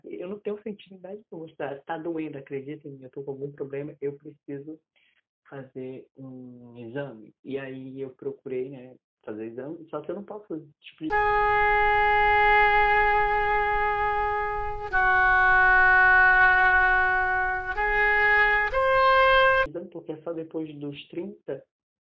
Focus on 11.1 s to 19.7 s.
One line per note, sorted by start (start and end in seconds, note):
11.10 14.91 G#4
14.91 17.75 F#4
17.75 18.70 G#4
18.72 19.66 C5